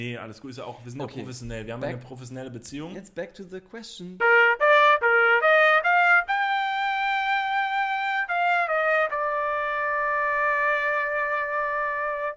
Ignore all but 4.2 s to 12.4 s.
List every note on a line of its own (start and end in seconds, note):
4.20 4.58 A#4
4.60 5.01 D5
5.01 5.41 A#4
5.41 5.82 D#5
5.83 6.24 F5
6.27 8.28 G5
8.28 8.67 F5
8.67 9.08 D#5
9.11 12.37 D5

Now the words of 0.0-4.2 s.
Nee, alles gut. Ist ja auch, wir sind Okay. ja professionell. Wir haben Back- eine professionelle Beziehung. Jetzt back to the question.